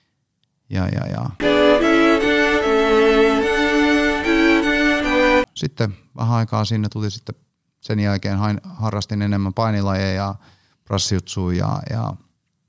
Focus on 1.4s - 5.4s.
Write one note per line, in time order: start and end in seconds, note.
1.40 1.81 B3
1.40 1.78 D4
1.40 1.81 G#4
1.40 1.81 D5
1.78 2.22 C#4
1.78 2.18 E4
1.78 5.05 A4
1.78 2.20 E5
2.20 2.62 D4
2.20 2.64 D4
2.20 2.60 F#5
2.61 3.41 A3
2.61 3.43 C#4
2.61 3.42 E5
3.41 4.23 D4
3.41 4.25 D4
3.41 4.23 F#5
4.23 4.63 C#4
4.23 4.63 E4
4.23 4.62 G5
4.62 5.44 D4
4.62 5.03 D4
4.62 5.02 F#5
5.03 5.44 B3
5.03 5.44 B4
5.03 5.44 G5